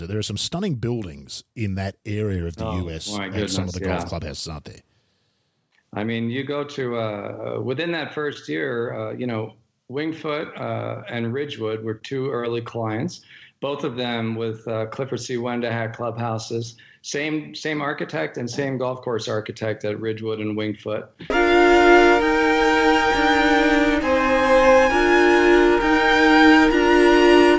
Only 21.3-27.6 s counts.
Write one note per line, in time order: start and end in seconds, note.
21.30 22.20 D4
21.30 22.19 F4
21.30 23.99 A#4
21.30 22.20 F5
22.19 24.87 D#4
22.19 23.10 D#4
22.19 24.00 G5
23.13 24.01 D4
24.01 24.90 C4
24.01 24.89 C5
24.01 25.80 G#5
24.89 25.80 D4
24.89 25.80 F4
24.89 27.58 A#4
25.80 26.70 D#4
25.80 26.69 G5
26.70 27.58 D4
26.70 27.58 F4
26.70 27.58 A#5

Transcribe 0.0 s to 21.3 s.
So there are some stunning buildings in that area of the oh, US some of the golf clubhouses, aren't there? I mean, you go to uh, within that first year, uh, you know, Winged-Foot uh, and Ridgewood were two early clients, both of them with uh, Clifford C. Wendehack clubhouses. Same same architect and same golf course architect at Ridgewood and Winged-Foot,